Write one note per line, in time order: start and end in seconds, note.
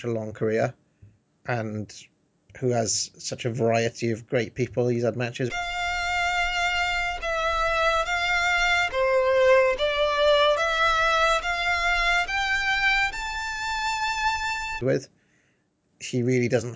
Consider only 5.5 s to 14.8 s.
5.50 7.19 F5
7.22 8.05 E5
8.05 8.89 F5
8.91 9.76 C5
9.78 10.57 D5
10.57 11.41 E5
11.42 12.26 F5
12.27 13.11 G5
13.12 14.81 A5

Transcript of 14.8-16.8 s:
with, he really doesn't